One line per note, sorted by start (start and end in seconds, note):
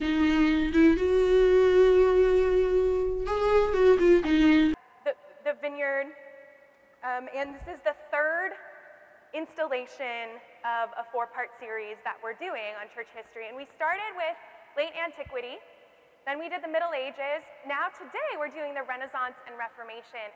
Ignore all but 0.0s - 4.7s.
0.00 0.72 D#4
0.72 0.96 E4
0.96 3.26 F#4
3.26 3.73 G#4
3.73 3.97 F#4
3.98 4.23 F4
4.23 4.72 D#4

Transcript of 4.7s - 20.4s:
the, the Vineyard um, and this is the third installation of a four part series that we're doing on church history. And we started with late antiquity, then we did the Middle Ages. Now, today, we're doing the Renaissance and Reformation.